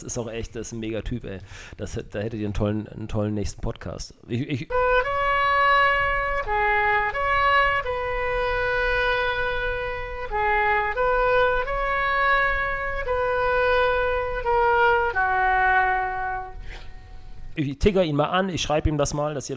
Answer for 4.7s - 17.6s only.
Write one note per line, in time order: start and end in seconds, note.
4.70 5.03 B4
5.03 6.43 C#5
6.46 7.13 G#4
7.13 7.83 C#5
7.84 10.28 B4
10.30 10.95 G#4
10.95 11.65 B4
11.65 13.05 C#5
13.06 14.44 B4
14.44 15.14 A#4
15.14 16.53 F#4